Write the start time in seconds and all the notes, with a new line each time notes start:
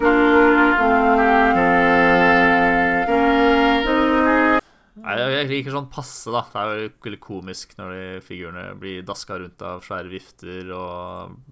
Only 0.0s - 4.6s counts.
0.00 A#3 D4 F4 A#4
0.78 A3 C4 F5
1.17 G4
1.53 F3 A4
3.06 A#3 C#4 A#4
3.83 C4 D#4 D#5
4.24 G#4